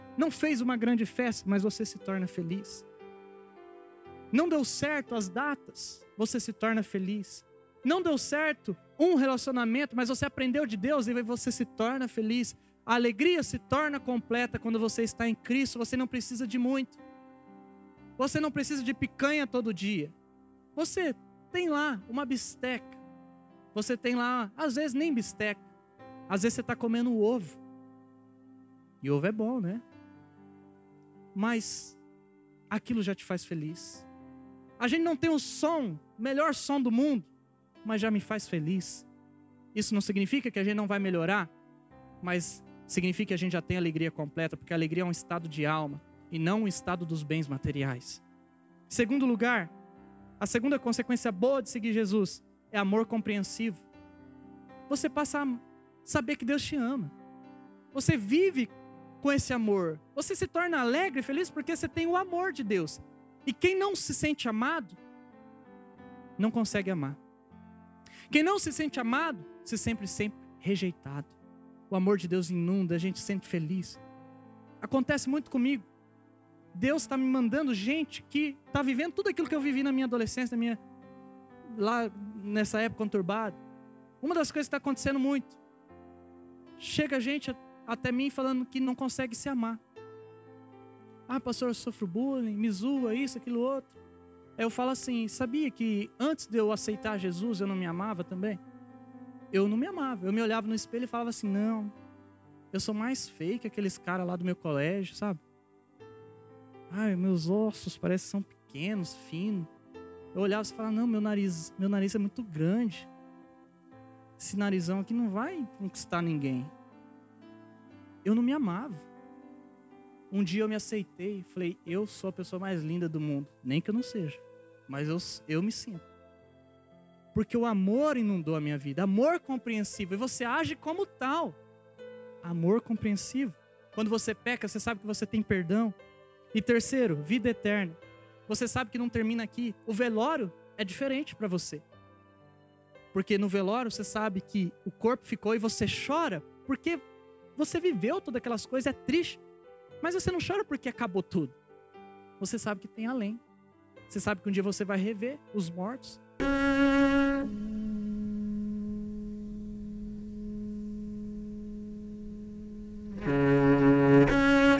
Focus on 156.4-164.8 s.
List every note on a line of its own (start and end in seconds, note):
156.40 157.42 C#4
157.42 163.26 G#3
163.26 164.28 C#3
164.30 164.79 C#4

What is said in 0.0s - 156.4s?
não fez uma grande festa, mas você se torna feliz. Não deu certo as datas, você se torna feliz. Não deu certo um relacionamento, mas você aprendeu de Deus e você se torna feliz. A alegria se torna completa quando você está em Cristo, você não precisa de muito. Você não precisa de picanha todo dia. Você tem lá uma bisteca você tem lá, às vezes nem bisteca. Às vezes você está comendo ovo. E ovo é bom, né? Mas aquilo já te faz feliz. A gente não tem o som, melhor som do mundo, mas já me faz feliz. Isso não significa que a gente não vai melhorar, mas significa que a gente já tem alegria completa, porque a alegria é um estado de alma e não um estado dos bens materiais. Segundo lugar, a segunda consequência boa de seguir Jesus é amor compreensivo. Você passa a saber que Deus te ama. Você vive com esse amor. Você se torna alegre e feliz porque você tem o amor de Deus. E quem não se sente amado, não consegue amar. Quem não se sente amado, se sempre, sempre rejeitado. O amor de Deus inunda, a gente se sente feliz. Acontece muito comigo. Deus está me mandando gente que está vivendo tudo aquilo que eu vivi na minha adolescência, na minha lá nessa época conturbada. Uma das coisas que está acontecendo muito. Chega gente até mim falando que não consegue se amar. Ah, pastor, eu sofro bullying, me zoa, isso, aquilo, outro. Aí eu falo assim: sabia que antes de eu aceitar Jesus eu não me amava também? Eu não me amava. Eu me olhava no espelho e falava assim: não, eu sou mais feio que aqueles caras lá do meu colégio, sabe? Ai, meus ossos parecem são pequenos, finos. Eu olhava e falava: não, meu nariz, meu nariz é muito grande. Esse narizão aqui não vai conquistar ninguém. Eu não me amava. Um dia eu me aceitei, falei, eu sou a pessoa mais linda do mundo. Nem que eu não seja, mas eu, eu me sinto. Porque o amor inundou a minha vida, amor compreensivo, e você age como tal. Amor compreensivo. Quando você peca, você sabe que você tem perdão. E terceiro, vida eterna. Você sabe que não termina aqui. O velório é diferente para você. Porque no velório você sabe que o corpo ficou e você chora porque você viveu todas aquelas coisas, é triste. Mas você não chora porque acabou tudo. Você sabe que tem além. Você sabe que um dia você vai rever os mortos.